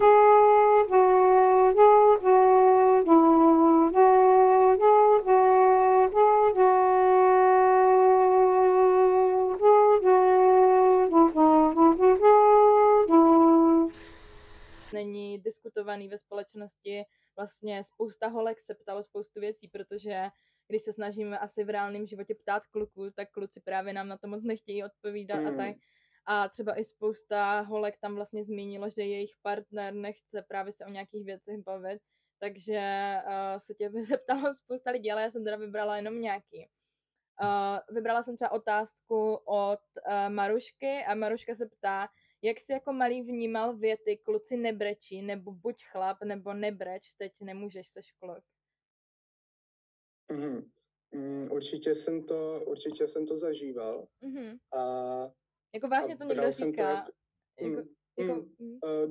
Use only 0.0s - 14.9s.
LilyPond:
\new Staff \with { instrumentName = "saxophone" } { \time 4/4 \tempo 4 = 138 gis'2 fis'2 | gis'4 fis'2 e'4~ | e'4 fis'2 gis'4 | fis'2 gis'4 fis'4~ |
fis'1~ | fis'2 gis'4 fis'4~ | fis'4. e'8 dis'4 e'8 fis'8 | gis'2 e'2 | }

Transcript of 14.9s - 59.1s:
není diskutovaný ve společnosti. Vlastně spousta holek se ptalo spoustu věcí, protože když se snažíme asi v reálném životě ptát kluku, tak kluci právě nám na to moc nechtějí odpovídat mm. a tak. A třeba i spousta holek tam vlastně zmínilo, že jejich partner nechce právě se o nějakých věcech bavit, takže uh, se tě zeptalo spousta lidí, ale já jsem teda vybrala jenom nějaký. Uh, vybrala jsem třeba otázku od uh, Marušky a Maruška se ptá, jak jsi jako malý vnímal věty kluci nebrečí, nebo buď chlap, nebo nebreč, teď nemůžeš se školok. Mm-hmm. Mm, určitě jsem to, určitě jsem to zažíval. Mm-hmm. A, jako vážně to někdo říká. To, jako, mm, jako, mm, mm.